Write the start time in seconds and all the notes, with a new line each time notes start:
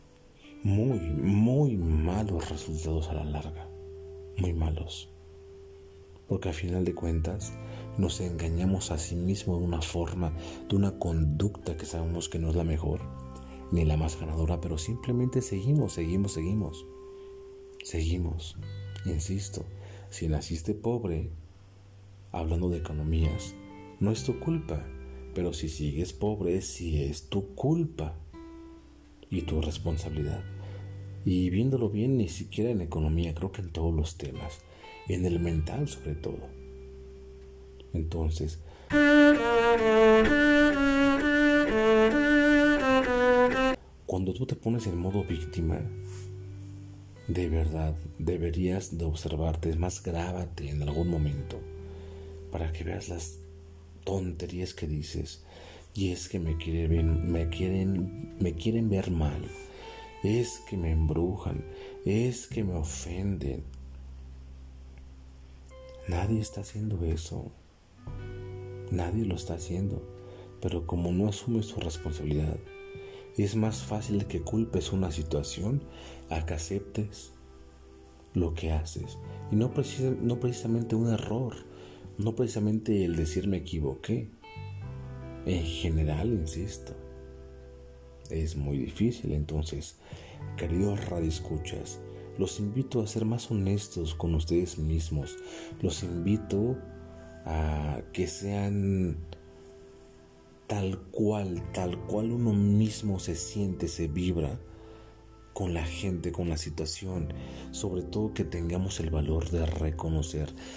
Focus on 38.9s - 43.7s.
38.91 D4
39.35 A#3
39.78 A3
40.27 D4
40.73 C#4
41.21 D4
41.69 A3
42.11 D4
42.80 C4
43.05 B3
43.53 C4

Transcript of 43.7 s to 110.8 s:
cuando tú te pones en modo víctima, de verdad deberías de observarte, es más, grábate en algún momento para que veas las tonterías que dices y es que me quieren, me quieren, me quieren ver mal, es que me embrujan, es que me ofenden. Nadie está haciendo eso. Nadie lo está haciendo. Pero como no asumes tu responsabilidad, es más fácil que culpes una situación a que aceptes lo que haces. Y no, no precisamente un error, no precisamente el decir me equivoqué. En general, insisto, es muy difícil. Entonces, queridos radioescuchas, los invito a ser más honestos con ustedes mismos. Los invito a que sean tal cual, tal cual uno mismo se siente, se vibra con la gente, con la situación. Sobre todo que tengamos el valor de reconocer,